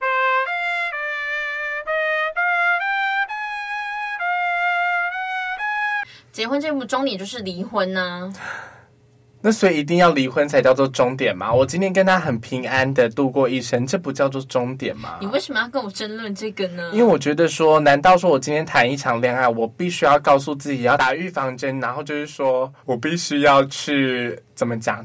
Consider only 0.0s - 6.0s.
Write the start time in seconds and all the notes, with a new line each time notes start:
0.01 C5
0.45 F5
0.92 D5
1.86 D#5
2.35 F5
2.79 G5
3.28 G#5
4.19 F5
5.11 F#5
5.58 G#5